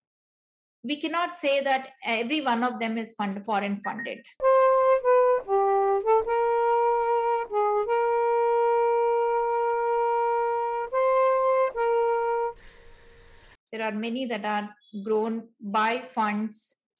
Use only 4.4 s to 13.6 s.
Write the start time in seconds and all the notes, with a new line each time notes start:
4.40 C5
5.01 B4
5.45 G4
6.03 A4
6.25 A#4
7.49 G#4
7.86 A#4
10.91 C5
11.74 A#4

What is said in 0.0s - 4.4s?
we cannot say that every one of them is fund, foreign funded.